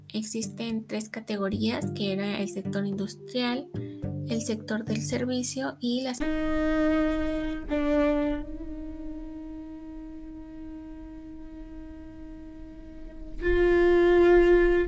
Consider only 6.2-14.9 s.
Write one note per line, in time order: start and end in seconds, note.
6.20 7.64 D#4
7.69 8.42 D4
8.42 13.42 D#4
13.42 14.88 F4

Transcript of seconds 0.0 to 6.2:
existen tres categorías, que era el sector industrial, el sector del servicio y las